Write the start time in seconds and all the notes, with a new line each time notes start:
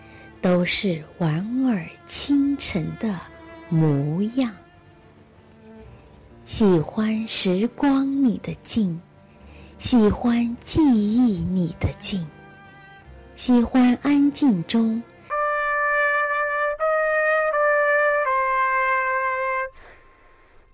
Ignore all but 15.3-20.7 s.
15.30 D5
16.79 D#5
17.52 D5
18.25 C5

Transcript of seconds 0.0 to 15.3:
都是莞尔倾城的模样。喜欢时光里的静，喜欢记忆里的静。喜欢安静中